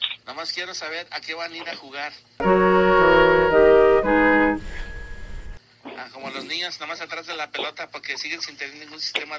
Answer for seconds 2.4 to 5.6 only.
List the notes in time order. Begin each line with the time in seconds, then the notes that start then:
2.40 F#3 F#4 A#4 C#5
2.98 E3
3.49 D#3 G4 D#5
4.02 G#3 D#4 G#4 B4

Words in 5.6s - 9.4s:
Ah, como los niños, nomás atrás de la pelota, porque siguen sin tener ningún sistema